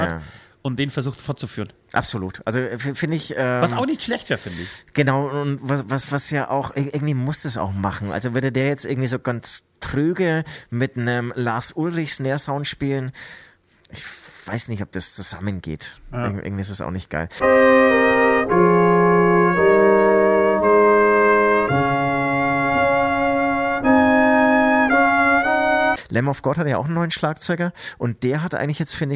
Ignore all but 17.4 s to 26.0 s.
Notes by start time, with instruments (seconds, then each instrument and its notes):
17.40 tuba C4, trombone G4, horn C5, trumpet D#5
17.90 horn A#4
18.45 tuba F3, trombone F4, horn G#4, trumpet C#5
19.54 tuba G3, trombone D#4, horn A#4
20.59 tuba G#3, horn G#4, trumpet C5
21.68 tuba C#3, trombone C#4, trumpet F5
22.75 tuba C#4
23.82 tuba C4, trombone D#4, trumpet G#5
24.89 tuba C#4, trombone C#4, trumpet F5
25.43 trombone D#4, trumpet F#5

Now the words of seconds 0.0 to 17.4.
hat und den versucht fortzuführen. Absolut. Also f- finde ich. Ähm, Was auch nicht schlecht wäre, finde ich. Genau, und was, was, was ja auch, ir- irgendwie muss es auch machen. Also würde der jetzt irgendwie so ganz tröge mit einem Lars Ulrich Snare Sound spielen, ich weiß nicht, ob das zusammengeht. Ir- Irgendwie ist es auch nicht geil.